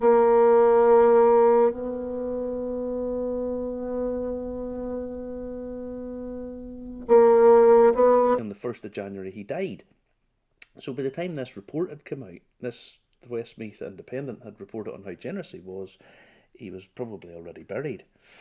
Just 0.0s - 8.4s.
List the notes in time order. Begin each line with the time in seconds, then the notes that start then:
0.00 A#3
1.70 B3
7.08 A#3
7.94 B3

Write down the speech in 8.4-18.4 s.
on the 1st of January, he died. So by the time this report had come out, this the Westmeath Independent had reported on how generous he was, he was probably already buried.